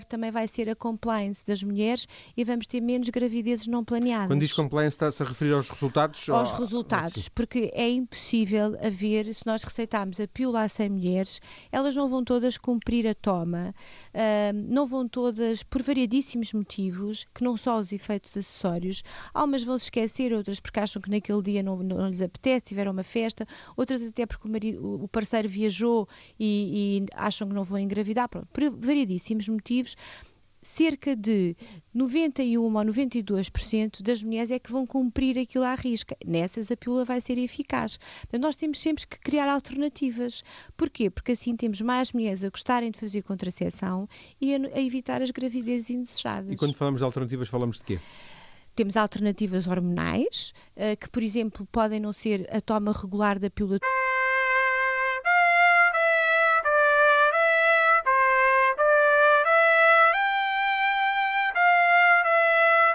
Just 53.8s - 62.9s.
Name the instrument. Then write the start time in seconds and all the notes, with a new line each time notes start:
trumpet
53.82 C5
55.24 F5
55.92 E5
56.64 D5
57.31 E5
58.05 C5
58.77 D5
59.45 E5
60.13 G5
61.55 F5
62.24 E5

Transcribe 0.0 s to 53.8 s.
também vai ser a compliance das mulheres e vamos ter menos gravidezes não planeadas. Quando diz compliance, está-se a referir aos resultados? Aos ou... resultados, sim. porque é impossível haver, se nós receitarmos a pílula a 100 mulheres, elas não vão todas cumprir a toma, uh, não vão todas por variadíssimos motivos, que não só os efeitos acessórios, algumas vão se esquecer, outras porque acham que naquele dia não, não lhes apetece, tiveram uma festa, outras até porque o, marido, o parceiro viajou e, e acham que não vão engravidar, pronto, por variadíssimos motivos, cerca de 91 ou 92% das mulheres é que vão cumprir aquilo à risca. Nessas a pílula vai ser eficaz. Então nós temos sempre que criar alternativas. Porquê? Porque assim temos mais mulheres a gostarem de fazer contracepção e a, evitar as gravidezes indesejadas. E quando falamos de alternativas falamos de quê? Temos alternativas hormonais, uh, que, por exemplo, podem não ser a toma regular da pílula